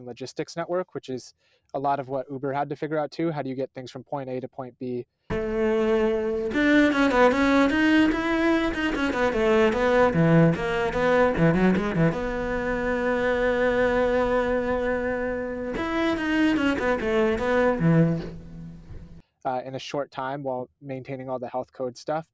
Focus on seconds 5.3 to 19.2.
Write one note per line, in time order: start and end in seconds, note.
5.30 6.51 A3
6.54 6.92 D4
6.92 7.11 C#4
7.11 7.31 B3
7.31 7.70 C#4
7.70 8.10 D#4
8.12 8.72 E4
8.73 8.94 D#4
8.95 9.13 C#4
9.13 9.32 B3
9.32 9.72 A3
9.72 10.13 B3
10.13 10.53 E3
10.55 10.93 A#3
10.93 11.33 B3
11.37 11.54 E3
11.54 11.74 F#3
11.76 11.95 G#3
11.95 12.12 E3
12.12 15.74 B3
15.76 16.17 E4
16.17 16.57 D#4
16.57 16.77 C#4
16.78 16.98 B3
17.00 17.38 A3
17.38 17.78 B3
17.79 18.19 E3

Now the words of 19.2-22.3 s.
uh, in a short time while maintaining all the health code stuff?